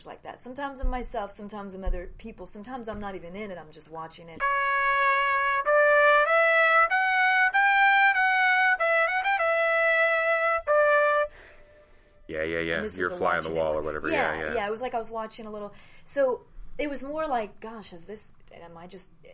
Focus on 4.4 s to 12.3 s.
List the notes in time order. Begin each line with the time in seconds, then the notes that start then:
4.40 C#5
5.65 D5
6.26 E5
6.89 F#5
7.52 G5
8.14 F#5
8.79 E5
9.07 F#5
9.24 G5
9.38 E5
10.67 D5